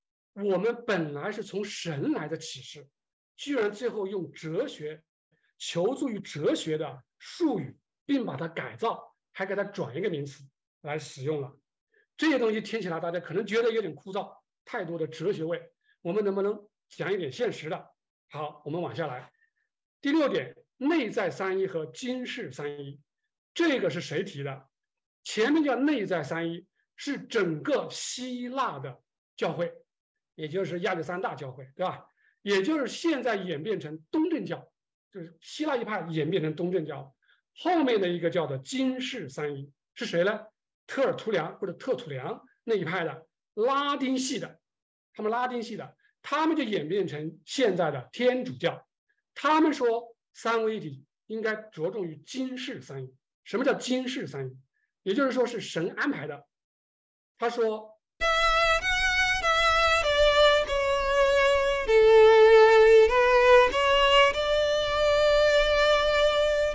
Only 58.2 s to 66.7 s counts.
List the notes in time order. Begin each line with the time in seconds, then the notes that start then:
58.21 E5
58.81 F#5
59.41 E5
60.03 D5
60.67 C#5
61.87 A4
63.08 B4
63.72 C#5
64.33 D5